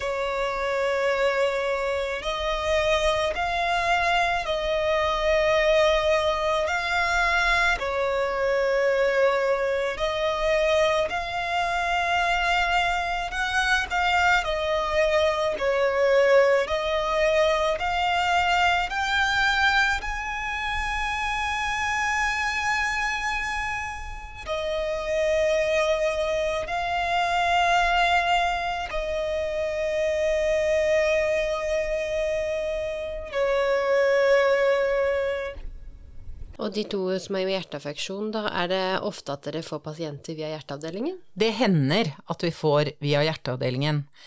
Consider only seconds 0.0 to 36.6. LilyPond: \new Staff \with { instrumentName = "violin" } { \time 4/4 \tempo 4 = 54 cis''2 dis''4 f''4 | dis''2 f''4 cis''4~ | cis''4 dis''4 f''2 | fis''8 f''8 dis''4 cis''4 dis''4 |
f''4 g''4 gis''2~ | gis''2 dis''2 | f''2 dis''2~ | dis''2 cis''2 | }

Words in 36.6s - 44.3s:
Og de to som er med hjerteaffeksjon, da er det ofte at dere får pasienter via hjerteavdelingen? Det hender at vi får via hjerteavdelingen.